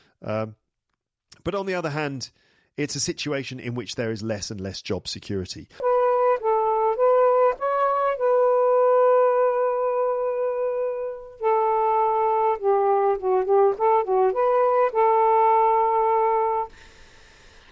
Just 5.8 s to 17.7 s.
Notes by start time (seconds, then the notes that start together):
5.80 B4
6.39 A4
6.96 B4
7.58 C#5
8.17 B4
11.40 A4
12.58 G4
13.18 F#4
13.44 G4
13.77 A4
14.04 F#4
14.32 B4
14.92 A4